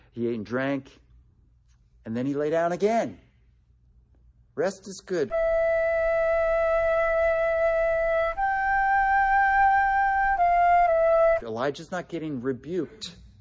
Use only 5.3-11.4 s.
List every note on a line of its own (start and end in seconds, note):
5.30 8.35 E5
8.36 10.37 G5
10.37 10.87 F5
10.87 11.38 E5